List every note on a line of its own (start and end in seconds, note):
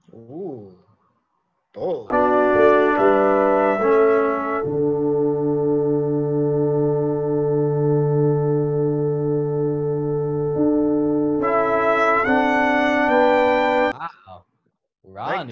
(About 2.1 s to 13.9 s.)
2.10 2.52 B3
2.10 3.80 D4
2.10 2.95 F#4
2.10 2.96 D5
2.54 2.96 A3
2.95 3.78 G3
2.95 3.79 B4
2.95 4.65 E5
3.78 4.63 A3
3.78 4.63 C#4
3.78 13.09 A4
4.63 10.55 D3
4.63 11.39 D4
4.63 11.41 F#5
10.55 11.38 D4
11.38 12.22 C#4
11.38 12.25 E4
11.38 12.25 E5
12.25 13.07 C4
12.25 13.92 D4
12.25 13.09 F#5
13.07 13.92 B3
13.07 13.92 B4
13.07 13.92 G5